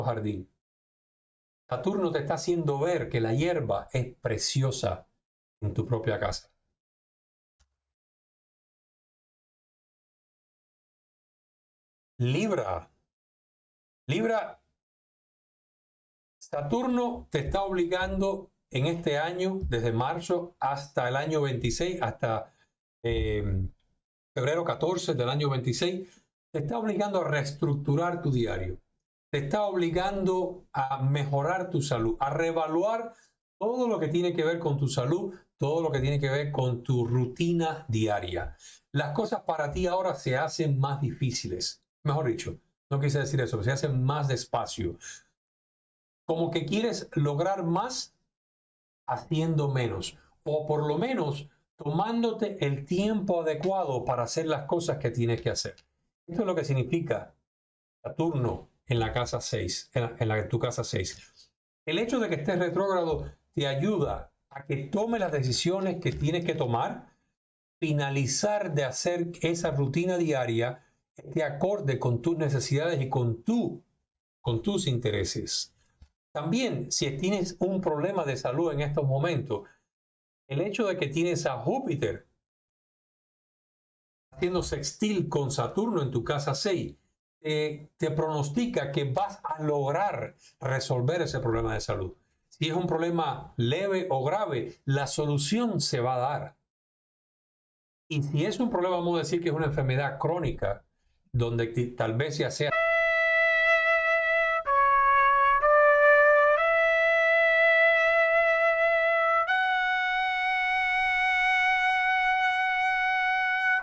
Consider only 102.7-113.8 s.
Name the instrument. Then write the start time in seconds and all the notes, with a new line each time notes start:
trumpet
102.70 E5
104.65 C#5
105.61 D5
106.57 E5
109.47 F#5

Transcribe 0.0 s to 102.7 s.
jardín. Saturno te está haciendo ver que la hierba es preciosa en tu propia casa. Libra. Libra, Saturno te está obligando en este año, desde marzo hasta el año 26, hasta eh, febrero 14 del año 26, te está obligando a reestructurar tu diario. Te está obligando a mejorar tu salud, a reevaluar todo lo que tiene que ver con tu salud, todo lo que tiene que ver con tu rutina diaria. Las cosas para ti ahora se hacen más difíciles. Mejor dicho, no quise decir eso, se hacen más despacio. Como que quieres lograr más haciendo menos. O por lo menos tomándote el tiempo adecuado para hacer las cosas que tienes que hacer. Esto es lo que significa Saturno en la casa 6, en, la, tu casa 6. El hecho de que estés retrógrado te ayuda a que tome las decisiones que tienes que tomar, finalizar de hacer esa rutina diaria de acorde con tus necesidades y con, tu, con tus intereses. También, si tienes un problema de salud en estos momentos, el hecho de que tienes a Júpiter haciendo sextil con Saturno en tu casa 6, te pronostica que vas a lograr resolver ese problema de salud. Si es un problema leve o grave, la solución se va a dar. Y si es un problema, vamos a decir que es una enfermedad crónica, donde tal vez ya sea